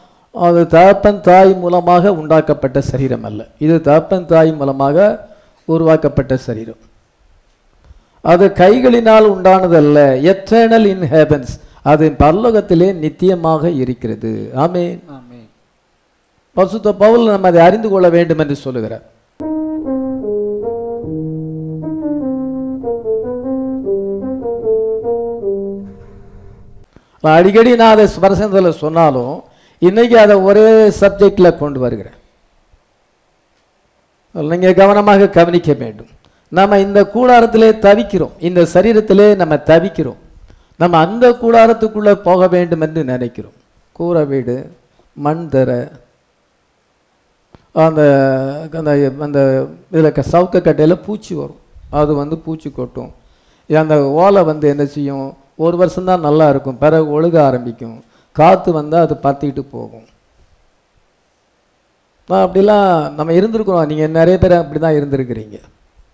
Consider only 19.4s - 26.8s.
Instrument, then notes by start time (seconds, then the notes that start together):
tuba
19.40 D#4
19.85 C4
20.21 G#3
20.62 A#3
21.03 D#3
21.82 D#4
22.01 D4
22.20 C4
22.83 A#3
23.03 A3
23.23 B3
23.43 C4
23.84 G3
24.21 C4
24.41 A#3
24.62 A3
25.03 A#3
25.41 G3